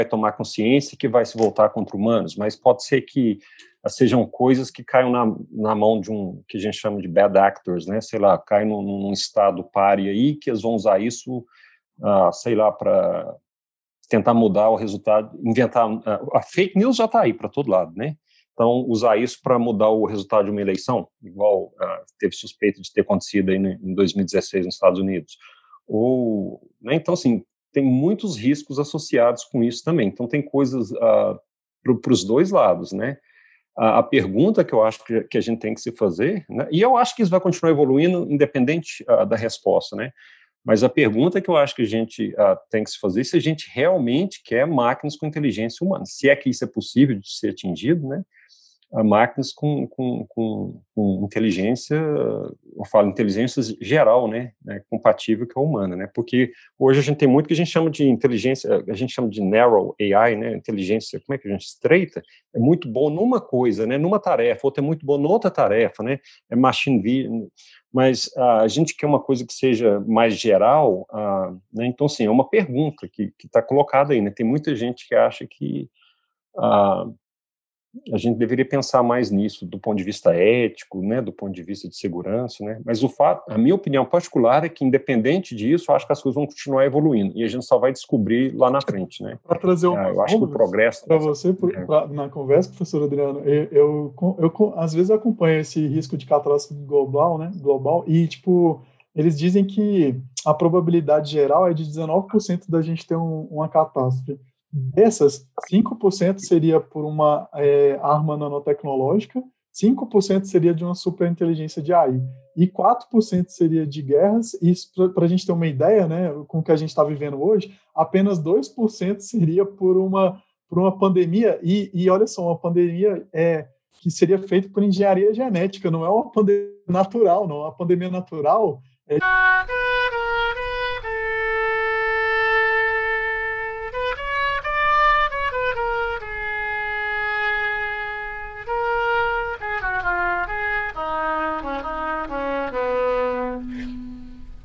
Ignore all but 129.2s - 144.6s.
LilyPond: \new Staff \with { instrumentName = "oboe" } { \time 4/4 \tempo 4 = 133 fis'4 b'4 ais'4 b'4 | a'1~ | a'2~ a'8 b'8 cis''4 | d''4. cis''8 b'8 ais'4 gis'8~ |
gis'1~ | gis'4 ais'2 gis'8 fis'8 | f'4 gis'4 dis'4. cis'8 | dis'4 cis'4 b2 | }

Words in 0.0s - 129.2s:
tomar consciência, que vai se voltar contra humanos, mas pode ser que sejam coisas que caiam na, na mão de um, que a gente chama de bad actors, né, sei lá, cai num, num estado pare aí, que eles vão usar isso, ah, sei lá, para tentar mudar o resultado, inventar, a fake news já está aí para todo lado, né, então, usar isso para mudar o resultado de uma eleição, igual uh, teve suspeita de ter acontecido aí em 2016 nos Estados Unidos. Ou, né, então, assim, tem muitos riscos associados com isso também. Então, tem coisas uh, ah, para os dois lados, né? A, a, pergunta que eu acho que, que, a gente tem que se fazer, né, e eu acho que isso vai continuar evoluindo independente uh, da resposta, né? Mas a pergunta que eu acho que a gente uh, tem que se fazer é se a gente realmente quer máquinas com inteligência humana, se é que isso é possível de ser atingido, né? Máquinas com, com, com, com, inteligência, eu falo inteligência geral, né, né, compatível com a humana, né, porque hoje a gente tem muito que a gente chama de inteligência, a gente chama de narrow AI, né, inteligência, como é que a gente estreita, é muito bom numa coisa, né, numa tarefa, outra é muito bom noutra tarefa, né, é machine vision, mas a gente quer uma coisa que seja mais geral, uh, né, então, sim, é uma pergunta que está colocada aí, né, tem muita gente que acha que uh, a gente deveria pensar mais nisso do ponto de vista ético, né, do ponto de vista de segurança, né, mas o fato, a minha opinião particular é que independente disso, eu acho que as coisas vão continuar evoluindo e a gente só vai descobrir lá na frente, né. Para trazer um, ah, eu acho que o progresso para você por, é. pra, na conversa, professor Adriano, eu, eu, eu, eu, às vezes acompanho esse risco de catástrofe global, né, global e tipo eles dizem que a probabilidade geral é de 19% da gente ter um, uma catástrofe. Dessas, 5% seria por uma é, arma nanotecnológica, 5% seria de uma superinteligência de AI, e 4% seria de guerras, e para a gente ter uma ideia, né, com o que a gente está vivendo hoje, apenas 2% seria por uma, por uma pandemia, e, e olha só, uma pandemia é, que seria feita por engenharia genética, não é uma pandemia natural, não, a pandemia natural é